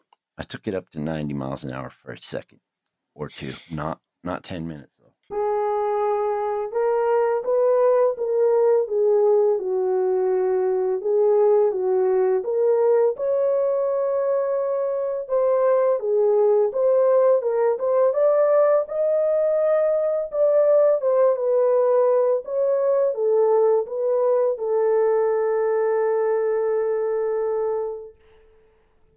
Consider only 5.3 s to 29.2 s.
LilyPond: \new Staff \with { instrumentName = "horn" } { \time 4/4 \tempo 4 = 84 gis'2 ais'4 b'4 | ais'4 gis'4 fis'2 | gis'4 fis'4 ais'4 cis''4~ | cis''2 c''4 gis'4 |
c''4 ais'8 c''8 d''4 dis''4~ | dis''4 d''4 c''8 b'4. | cis''4 a'4 b'4 a'4~ | a'1 | }